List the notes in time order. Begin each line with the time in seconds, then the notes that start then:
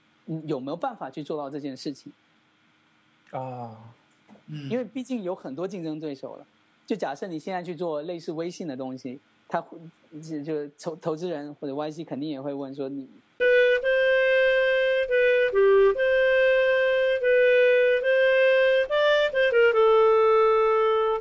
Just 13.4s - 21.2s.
13.40 B4
13.82 C5
15.08 B4
15.52 G4
15.94 C5
17.21 B4
18.02 C5
18.89 D5
19.33 C5
19.52 A#4
19.73 A4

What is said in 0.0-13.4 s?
嗯有没有办法去做到这件事情？啊，嗯，因为毕竟有很多竞争对手了。就假设你现在去做类似微信的东西，他会 就就投投资人或者 YC 肯定也会问说你